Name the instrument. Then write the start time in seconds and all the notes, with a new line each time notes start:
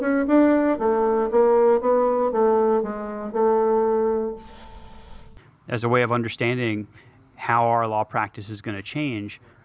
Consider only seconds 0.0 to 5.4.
bassoon
0.00 C#4
0.27 D4
0.78 A3
1.31 A#3
1.80 B3
2.31 A3
2.83 G#3
3.32 A3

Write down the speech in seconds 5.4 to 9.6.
as a way of understanding how our law practice is going to change